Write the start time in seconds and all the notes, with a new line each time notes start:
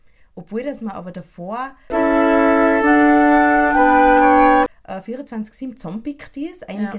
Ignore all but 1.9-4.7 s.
1.90 C#4 E4 A4 E5
2.81 D4 F#5
3.73 B3 B4 G5
4.20 C#5